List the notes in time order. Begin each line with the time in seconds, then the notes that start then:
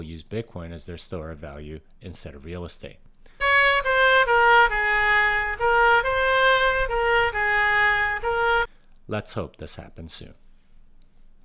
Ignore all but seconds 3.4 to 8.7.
3.40 C#5
3.84 C5
4.26 A#4
4.69 G#4
5.59 A#4
6.03 C5
6.88 A#4
7.32 G#4
8.22 A#4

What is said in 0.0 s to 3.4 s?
use Bitcoin as their store of value instead of real estate.